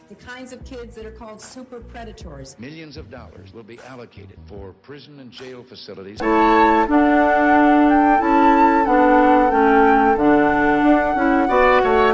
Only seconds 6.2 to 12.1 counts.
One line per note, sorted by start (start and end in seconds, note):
6.20 6.86 A3
6.20 6.86 E4
6.20 6.86 C#5
6.20 6.87 A5
6.86 8.18 D4
6.86 8.20 D4
6.86 11.48 A4
6.86 7.89 F#5
7.89 8.20 G5
8.18 8.86 C#4
8.18 8.84 E4
8.18 8.85 A5
8.84 9.50 B3
8.84 9.49 D4
8.84 9.50 F#5
9.49 10.15 A3
9.49 10.15 C#4
9.49 10.16 G5
10.15 10.81 D3
10.15 11.16 D4
10.15 12.14 F#5
10.83 11.15 D4
11.15 11.47 C#4
11.15 11.47 E4
11.47 11.81 B3
11.47 12.13 F#4
11.47 11.81 D5
11.83 12.14 A3
11.83 12.14 C#5